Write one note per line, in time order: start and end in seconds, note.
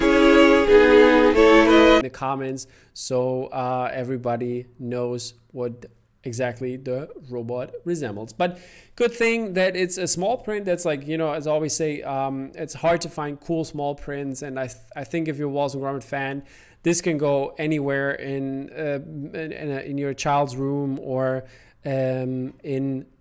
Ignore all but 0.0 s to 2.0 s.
0.00 0.67 C#4
0.00 0.65 E4
0.00 1.34 G#4
0.00 0.66 C#5
0.66 1.32 B3
0.66 1.35 D#4
0.66 1.34 G#4
1.32 2.00 A3
1.32 2.01 E4
1.32 1.66 A4
1.32 1.68 C#5
1.66 1.99 B4
1.66 2.01 D#5